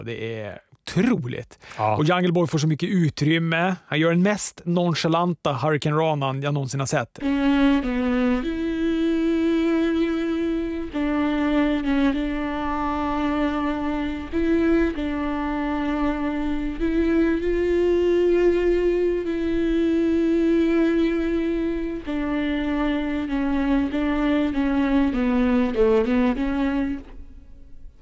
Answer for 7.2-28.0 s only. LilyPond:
\new Staff \with { instrumentName = "viola" } { \time 4/4 \tempo 4 = 97 cis'4 b4 e'2~ | e'2 d'4. cis'8 | d'2.~ d'8 e'8~ | e'8 d'2. e'8~ |
e'8 f'2. e'8~ | e'1 | d'2 cis'4 d'4 | cis'4 b4 a8 b8 cis'4 | }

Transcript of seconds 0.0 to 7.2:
Det är otroligt. Ja. Och Jungle Boy får så mycket utrymme. Han gör den mest nonchalanta Hurricane Ranan jag någonsin har sett.